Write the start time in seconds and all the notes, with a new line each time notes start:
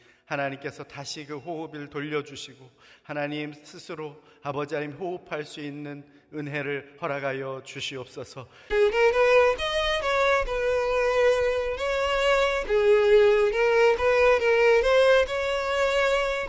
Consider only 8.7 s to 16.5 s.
8.70 G#4
8.91 A#4
9.11 B4
9.58 D#5
10.01 C#5
10.46 B4
11.77 C#5
12.67 G#4
13.52 A#4
13.98 B4
14.39 A#4
14.81 C5
15.27 C#5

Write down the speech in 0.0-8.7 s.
하나님께서 다시 그 호흡을 돌려주시고 하나님 스스로 아버지 하나님 호흡할 수 있는 은혜를 허락하여 주시옵소서.